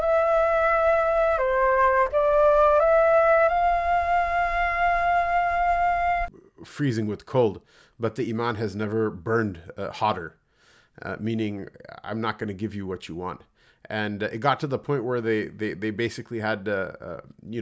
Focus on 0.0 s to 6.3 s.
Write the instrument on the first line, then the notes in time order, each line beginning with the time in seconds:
flute
0.00 E5
1.38 C5
2.12 D5
2.79 E5
3.48 F5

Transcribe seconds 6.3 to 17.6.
freezing with cold, but the Iman has never burned hotter. uh, meaning I'm not going to give you what you want. And it got to the point where they they, they basically had to, uh, you